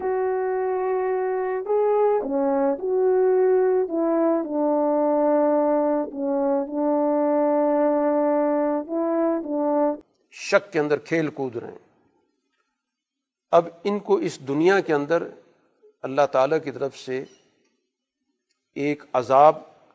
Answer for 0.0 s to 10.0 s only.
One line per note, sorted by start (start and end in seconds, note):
0.00 1.65 F#4
1.65 2.21 G#4
2.22 2.78 C#4
2.78 3.88 F#4
3.88 4.43 E4
4.43 6.10 D4
6.11 6.66 C#4
6.66 8.87 D4
8.87 9.42 E4
9.43 9.98 D4